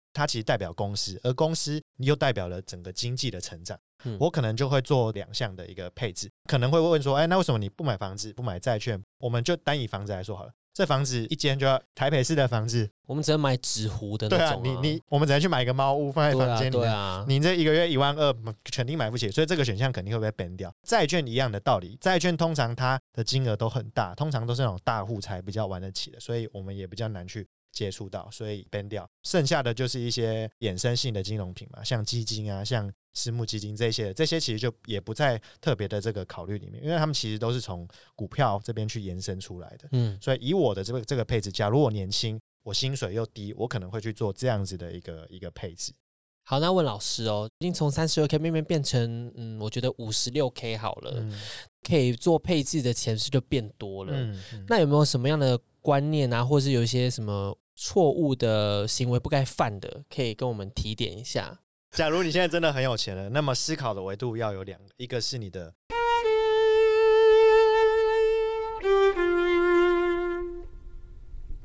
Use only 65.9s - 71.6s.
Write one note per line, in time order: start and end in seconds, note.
65.90 66.23 A#4
66.23 68.79 A4
68.82 69.16 G4
69.16 70.62 F4